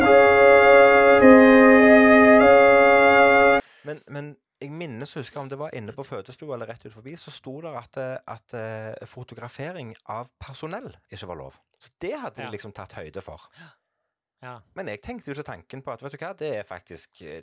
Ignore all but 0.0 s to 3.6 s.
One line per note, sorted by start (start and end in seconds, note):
0.00 1.20 C#4
0.00 3.60 G#4
0.00 1.21 C#5
0.00 1.20 F5
1.21 2.41 C4
1.21 1.80 C5
1.21 2.39 D#5
1.80 2.40 D#5
2.39 3.60 C#4
2.39 3.60 C#5
2.39 3.59 F5